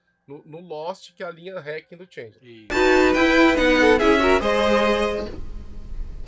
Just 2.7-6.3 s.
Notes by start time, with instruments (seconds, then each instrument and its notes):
2.70 cello D#4, viola F#4, violin B4 A5
3.13 cello E4, viola E4, violin G5
3.54 cello B3, viola D#4, violin F#5
3.80 violin A4
3.98 cello C#4, viola E4, violin G#4 E5
4.19 viola F#4, violin A#4
4.39 cello G#3, viola G#4, violin C5 D#5